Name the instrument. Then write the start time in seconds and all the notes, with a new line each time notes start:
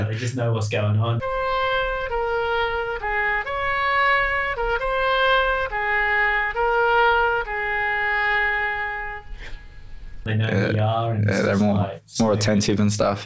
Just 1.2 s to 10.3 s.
oboe
1.20 C5
2.10 A#4
3.00 G#4
3.45 C#5
4.56 A#4
4.79 C5
5.70 G#4
6.54 A#4
7.45 G#4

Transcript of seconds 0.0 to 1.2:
Like, they just know what's going on.